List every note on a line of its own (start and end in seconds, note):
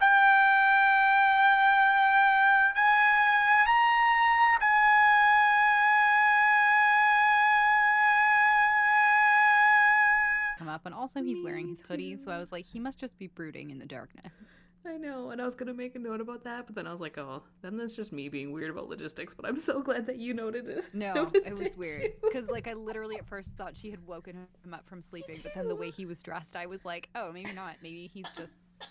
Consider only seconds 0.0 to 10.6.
0.00 2.74 G5
2.74 3.66 G#5
3.66 4.58 A#5
4.60 10.57 G#5